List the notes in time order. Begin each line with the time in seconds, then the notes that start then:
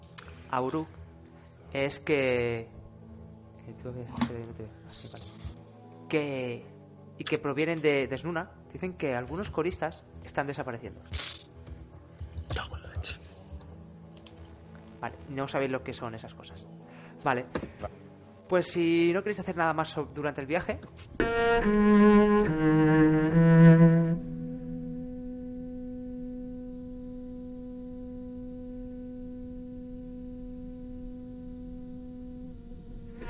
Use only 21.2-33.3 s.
21.20 A#3
21.62 G#3
22.47 D#3
23.30 E3
24.13 B3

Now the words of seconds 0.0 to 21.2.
a Uruk, es que. eh, eh. Que. Y que provienen de, de Snuna. Dicen que algunos coristas están desapareciendo. Vale, no sabéis lo que son esas cosas. Vale. Pues si no queréis hacer nada más durante el viaje,